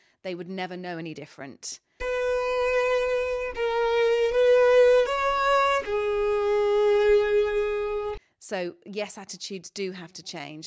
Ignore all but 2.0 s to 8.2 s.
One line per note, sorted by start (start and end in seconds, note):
2.00 3.52 B4
3.55 4.31 A#4
4.31 5.06 B4
5.06 5.83 C#5
5.85 8.15 G#4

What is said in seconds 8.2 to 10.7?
So, yes, attitudes do have to change.